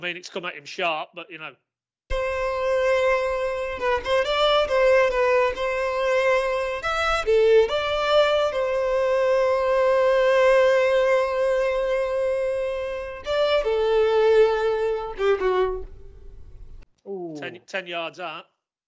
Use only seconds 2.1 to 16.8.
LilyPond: \new Staff \with { instrumentName = "violin" } { \time 4/4 \tempo 4 = 140 c''1 | b'8 c''8 d''4 c''4 b'4 | c''2. e''4 | a'4 d''2 c''4~ |
c''1~ | c''1~ | c''2 d''4 a'4~ | a'2~ a'8 g'8 fis'4 | }